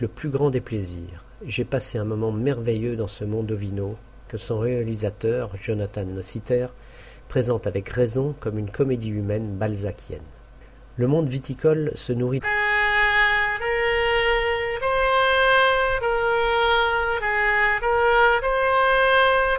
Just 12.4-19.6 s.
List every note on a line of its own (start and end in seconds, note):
12.43 13.59 G#4
13.59 14.79 A#4
14.81 16.01 C5
16.01 17.21 A#4
17.21 17.81 G#4
17.81 18.41 A#4
18.42 19.59 C5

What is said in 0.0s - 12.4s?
le plus grand des plaisirs, j'ai passé un moment merveilleux dans ce monde ovino que son réalisateur, Jonathan Nociter, présente avec raison comme une comédie humaine balzacienne. Le monde viticole se nourrit